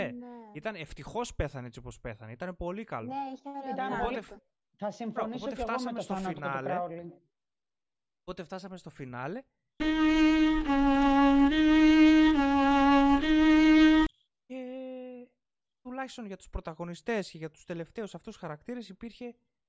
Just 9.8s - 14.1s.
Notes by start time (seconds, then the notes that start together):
9.80 D#4
10.66 C#4
11.51 D#4
12.34 C#4
13.21 D#4